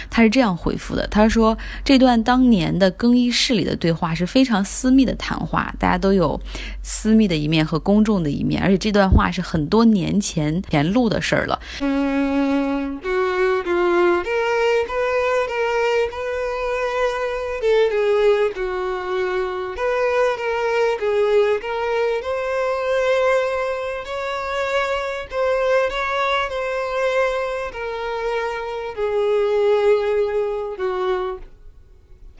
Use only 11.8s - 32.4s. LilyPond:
\new Staff \with { instrumentName = "violin" } { \time 4/4 \tempo 4 = 98 cis'2 fis'4 f'4 | ais'4 b'4 ais'4 b'4~ | b'4. a'8 gis'4 fis'4~ | fis'4 b'4 ais'4 gis'4 |
ais'4 c''2. | cis''2 c''4 cis''4 | c''2 ais'2 | gis'2. fis'4 | }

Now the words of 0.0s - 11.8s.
他是这样回复的：“他说这段当年的更衣室里的对话是非常私密的谈话，大家都有私密的一面和公众的一面，而且这段话是很多年前前录的事儿了。